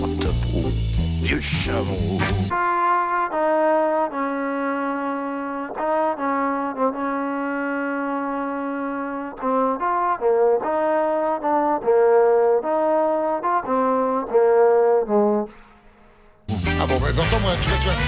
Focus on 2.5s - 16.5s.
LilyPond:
\new Staff \with { instrumentName = "trombone" } { \time 4/4 \tempo 4 = 148 f'2 dis'2 | cis'1 | dis'4 cis'4. c'8 cis'4~ | cis'1~ |
cis'4 c'4 f'4 ais4 | dis'2 d'4 ais4~ | ais4 dis'2 f'8 c'8~ | c'4 ais2 gis4 | }